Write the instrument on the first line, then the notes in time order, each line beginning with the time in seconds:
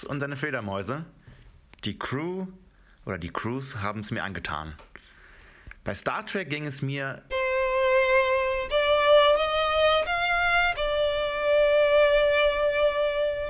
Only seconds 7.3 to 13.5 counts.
violin
7.30 C5
8.70 D5
9.36 D#5
10.06 F5
10.75 D5